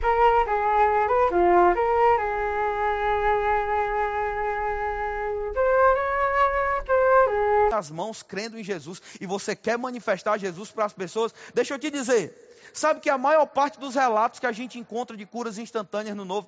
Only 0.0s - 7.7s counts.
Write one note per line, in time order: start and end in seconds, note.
0.02 0.45 A#4
0.46 1.08 G#4
1.08 1.29 B4
1.30 1.74 F4
1.75 2.17 A#4
2.17 5.54 G#4
5.55 5.94 C5
5.94 6.81 C#5
6.88 7.26 C5
7.26 7.70 G#4